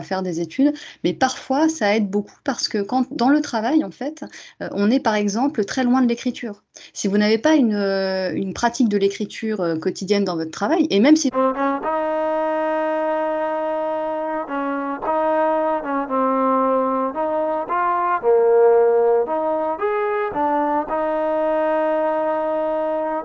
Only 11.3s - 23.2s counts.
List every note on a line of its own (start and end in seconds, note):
11.33 11.54 C4
11.54 11.81 C#4
11.83 14.47 D#4
14.47 15.00 C#4
15.06 15.83 D#4
15.83 16.08 C#4
16.08 17.14 C4
17.14 17.67 D#4
17.69 18.21 F4
18.21 19.26 A#3
19.26 19.78 D#4
19.78 20.31 G#4
20.33 20.86 D4
20.89 23.24 D#4